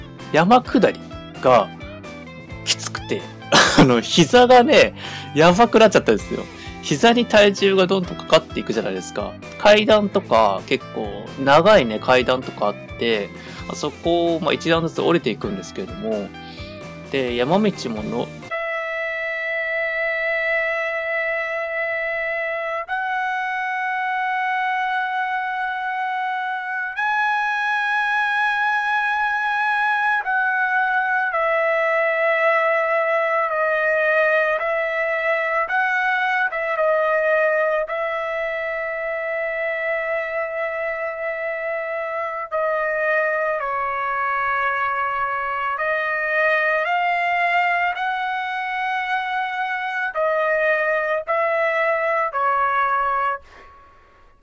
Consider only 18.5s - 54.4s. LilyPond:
\new Staff \with { instrumentName = "trumpet" } { \time 4/4 \tempo 4 = 55 e''1 | fis''2.~ fis''8. gis''16~ | gis''2~ gis''8. fis''4 e''16~ | e''4.~ e''16 dis''4 e''4 fis''16~ |
fis''8 e''16 dis''4 e''2~ e''16~ | e''2 dis''4 cis''4~ | cis''4 dis''4 f''4 fis''4~ | fis''4 dis''4 e''4 cis''4 | }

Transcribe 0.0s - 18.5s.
山下りがきつくて、あの、膝がね、やばくなっちゃったんですよ。膝に体重がどんどんかかっていくじゃないですか。階段とか結構長いね階段とかあって、あそこをまあ一段ずつ降りていくんですけれども、で、山道もの、